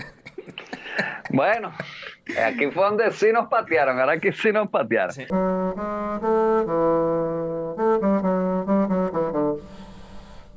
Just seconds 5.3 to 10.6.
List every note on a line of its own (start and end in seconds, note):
5.30 5.75 F#3
5.76 6.20 G#3
6.21 6.65 A3
6.65 7.76 E3
7.76 7.98 A3
8.00 8.22 G3
8.22 8.66 F#3
8.66 8.88 G3
8.88 9.11 F#3
9.12 9.32 E3
9.32 9.54 D3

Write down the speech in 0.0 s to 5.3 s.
Bueno, aquí fue donde sí nos patearon, ahora aquí sí nos patearon.